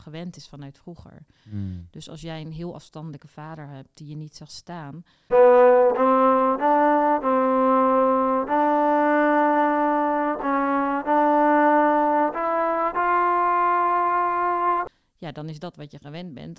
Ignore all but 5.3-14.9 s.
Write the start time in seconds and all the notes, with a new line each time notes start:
5.30 B3
5.95 C4
6.58 D4
7.21 C4
8.47 D4
10.42 C#4
11.05 D4
12.33 E4
12.95 F4